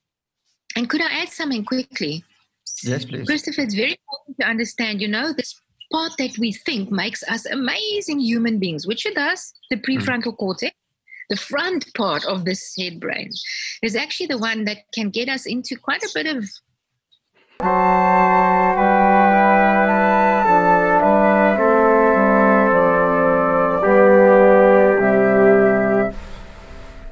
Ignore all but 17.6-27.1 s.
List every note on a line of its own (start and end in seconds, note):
17.60 18.74 F#3
17.60 19.31 F#4
17.60 18.76 C5
17.60 18.73 A5
18.75 20.46 G3
18.75 20.44 B4
18.75 19.86 G5
19.31 20.44 E4
19.86 20.99 A5
20.44 21.03 F3
20.44 21.54 D4
20.44 21.01 A4
20.99 21.58 G3
20.99 21.58 B4
20.99 22.69 E5
21.54 22.14 A3
21.54 23.81 C4
21.54 23.82 A4
22.14 22.70 G3
22.70 23.83 F3
22.70 24.99 D5
23.82 24.97 G3
23.82 24.97 B3
23.82 26.09 G4
24.97 26.10 C3
24.97 26.11 G3
24.97 26.12 E5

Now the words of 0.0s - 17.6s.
And could I add something quickly? Yes, please. Christopher, it's very important to understand, you know, this part that we think makes us amazing human beings, which it does, the hmm. prefrontal mm. cortex the front part of this head brain is actually the one that can get us into quite a bit of